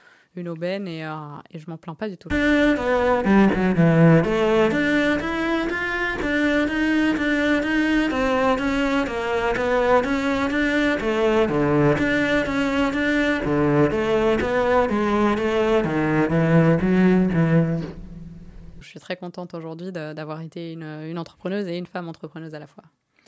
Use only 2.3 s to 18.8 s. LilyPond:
\new Staff \with { instrumentName = "cello" } { \time 4/4 \tempo 4 = 124 d'4 b4 g8 fis8 e4 | a4 d'4 e'4 f'4 | d'4 dis'4 d'4 dis'4 | c'4 cis'4 ais4 b4 |
cis'4 d'4 a4 d4 | d'4 cis'4 d'4 d4 | a4 b4 gis4 a4 | dis4 e4 fis4 e4 | }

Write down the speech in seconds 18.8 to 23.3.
Je suis très contente aujourd'hui d'avoir été une, une entrepreneuse et une femme entrepreneuse à la fois.